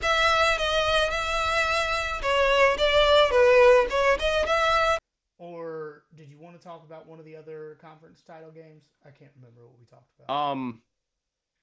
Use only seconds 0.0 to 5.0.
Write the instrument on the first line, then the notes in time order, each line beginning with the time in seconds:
violin
0.02 E5
0.58 D#5
1.10 E5
2.21 C#5
2.78 D5
3.31 B4
3.90 C#5
4.19 D#5
4.45 E5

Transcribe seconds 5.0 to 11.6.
or did you want to talk about one of the other conference title games? I can't remember what we talked about. Um,